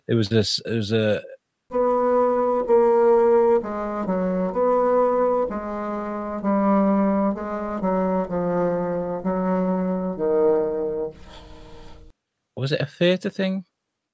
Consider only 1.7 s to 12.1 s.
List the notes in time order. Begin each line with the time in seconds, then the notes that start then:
1.70 B3
2.66 A#3
3.62 G#3
4.06 F#3
4.52 B3
5.49 G#3
6.41 G3
7.34 G#3
7.81 F#3
8.28 F3
9.23 F#3
10.16 D#3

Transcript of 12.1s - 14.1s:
Was it a theatre thing?